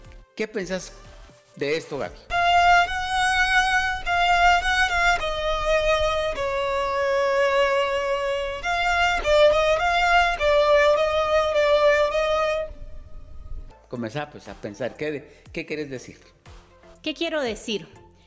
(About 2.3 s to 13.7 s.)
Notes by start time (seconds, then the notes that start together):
2.30 F5
2.87 F#5
4.06 F5
4.62 F#5
4.89 F5
5.20 D#5
6.35 C#5
8.62 F5
9.24 D5
9.51 D#5
9.78 F5
10.39 D5
10.96 D#5
11.53 D5
12.10 D#5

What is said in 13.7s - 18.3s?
Comenzá pues, a pensar, ¿qué, ¿qué quieres decir? ¿Qué quiero decir?